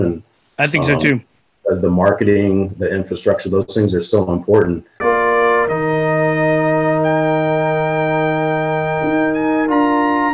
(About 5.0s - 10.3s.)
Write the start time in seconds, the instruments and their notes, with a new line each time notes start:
5.00 tuba A#3, trombone F4, horn A#4, trumpet D5
5.67 tuba D#3, trombone D#4, trumpet D#5
7.03 trumpet G5
9.03 tuba D#4
9.34 trumpet G#5
9.68 tuba D4, trombone F4, trumpet A#5